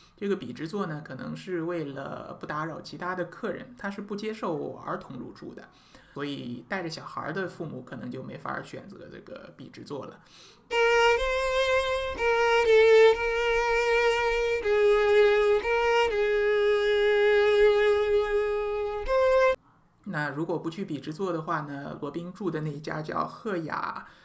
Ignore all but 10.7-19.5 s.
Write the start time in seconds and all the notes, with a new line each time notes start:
10.70 A#4
11.17 C5
12.17 A#4
12.65 A4
13.14 A#4
14.62 G#4
15.62 A#4
16.10 G#4
19.06 C5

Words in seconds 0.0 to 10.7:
这个笔直座呢，可能是为了不打扰其他的客人，他是不接受儿童入住的，所以带着小孩的父母可能就没法选择这个笔直座了。